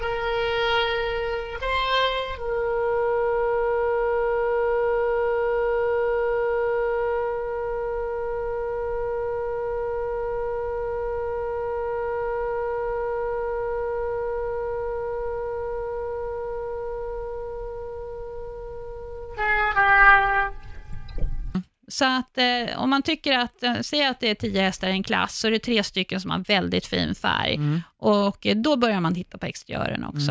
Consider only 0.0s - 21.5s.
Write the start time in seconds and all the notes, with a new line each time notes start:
0.00 A#4
1.61 C5
2.38 A#4
19.37 G#4
19.74 G4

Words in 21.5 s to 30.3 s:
Mm. Så att eh, om man tycker att, eh, säg att det är tio hästar i en klass, så är det tre stycken som har väldigt fin färg. Mm. Och eh, då börjar man titta på exteriören också.